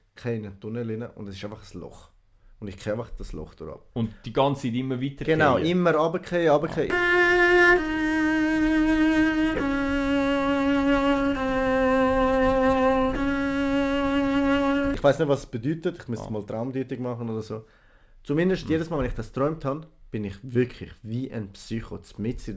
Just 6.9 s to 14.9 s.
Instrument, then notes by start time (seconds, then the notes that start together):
cello
6.90 F4
7.76 D#4
9.58 C#4
11.35 C4
13.15 C#4